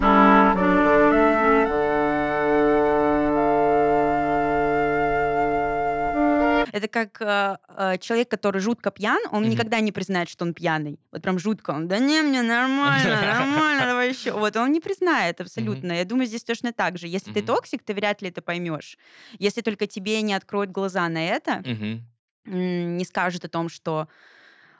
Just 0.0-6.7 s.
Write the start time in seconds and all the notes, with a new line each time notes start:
0.00 G3 C#4 E4 A4
0.53 F#3 A4 D5
0.59 D4
0.83 D3
1.10 A3 E5
1.39 C#4
1.65 D3 D4 F#5
3.34 F5
6.12 D4
6.39 A#4